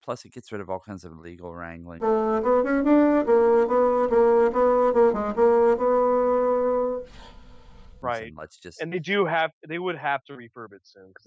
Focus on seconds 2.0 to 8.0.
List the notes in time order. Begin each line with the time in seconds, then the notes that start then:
2.00 A3
2.42 B3
2.63 C#4
2.83 D4
3.26 A#3
3.67 B3
4.09 A#3
4.52 B3
4.93 A#3
5.12 G#3
5.35 A#3
5.77 B3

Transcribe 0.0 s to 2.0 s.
Plus, it gets rid of all kinds of legal wranglings.